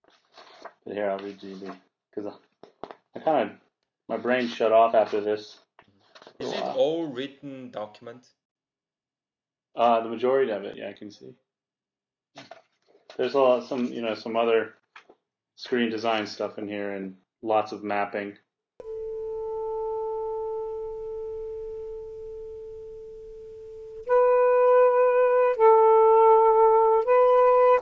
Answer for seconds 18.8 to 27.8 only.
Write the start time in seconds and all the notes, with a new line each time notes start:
18.80 A4
24.06 B4
25.56 A4
27.04 B4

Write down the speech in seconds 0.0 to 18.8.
but here I'll read you the because I, I kind of my brain shut off after this. Is it all written document? Uh, the majority of it, yeah, I can see. There's a lot, some, you know, some other screen design stuff in here and lots of mapping.